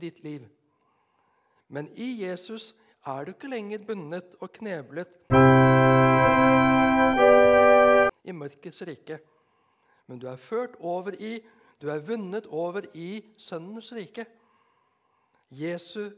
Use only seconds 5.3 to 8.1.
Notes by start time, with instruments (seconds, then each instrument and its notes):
5.30 tuba C3, trombone E4, horn C5, trumpet G5
6.25 tuba C4
7.16 tuba B3, trombone G4, horn D5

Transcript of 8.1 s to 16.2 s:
i mørkets rike. Men du er ført over i, du er vunnet over i Sønnens rike. Jesu